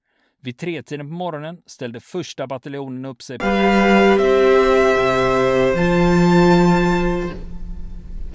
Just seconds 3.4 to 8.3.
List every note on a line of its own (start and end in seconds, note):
3.40 4.17 G3
3.40 5.75 G4
3.40 4.20 B4
3.40 4.17 F5
4.17 4.95 C4
4.17 7.34 C5
4.17 5.73 E5
4.96 5.74 C3
5.74 7.29 F3
5.74 7.31 F4
5.74 7.32 A5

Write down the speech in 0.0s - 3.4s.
Vid tretiden på morgonen ställde första bataljonen upp sig